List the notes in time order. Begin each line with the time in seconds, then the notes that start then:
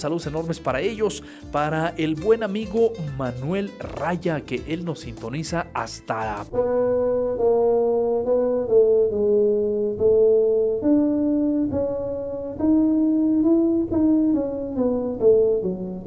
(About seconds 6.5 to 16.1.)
6.53 B3
7.38 A#3
8.25 B3
8.67 A3
9.10 G#3
9.98 A3
10.82 D4
11.71 C#4
12.59 D#4
13.43 E4
13.91 D#4
14.33 C#4
14.76 B3
15.20 A3
15.62 F#3